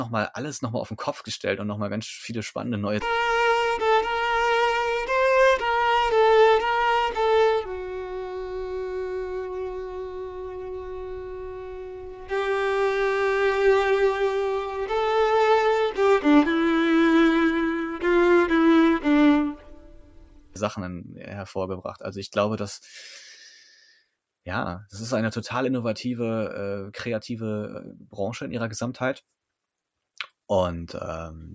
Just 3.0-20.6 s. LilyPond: \new Staff \with { instrumentName = "violin" } { \time 4/4 \tempo 4 = 116 ais'4. a'8 ais'2 | c''4 ais'4 a'4 ais'4 | a'4 fis'2.~ | fis'1~ |
fis'2 g'2~ | g'2. a'4~ | a'4 g'8 d'8 e'2~ | e'4 f'4 e'4 d'4 | }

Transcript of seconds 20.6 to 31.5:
Sachen hervorgebracht. Also ich glaube, dass ja, das ist eine total innovative, äh, kreative äh, Branche in ihrer Gesamtheit. Und ähm,